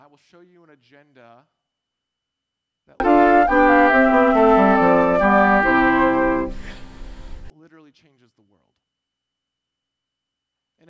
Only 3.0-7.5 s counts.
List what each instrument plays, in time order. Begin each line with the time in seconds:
3.00 bassoon D4, clarinet F4, oboe A4, flute F5
3.47 bassoon B3, clarinet D4, oboe G4, flute G5
3.67 flute F5
3.88 bassoon C4, clarinet C4, flute E5
4.10 bassoon B3
4.34 bassoon A3, oboe A4
4.56 bassoon G3
4.75 bassoon F3, flute D5
5.19 bassoon G3, clarinet B3, oboe G4
5.62 bassoon C3, clarinet E4, flute C5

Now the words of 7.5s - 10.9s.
literally changes the world. An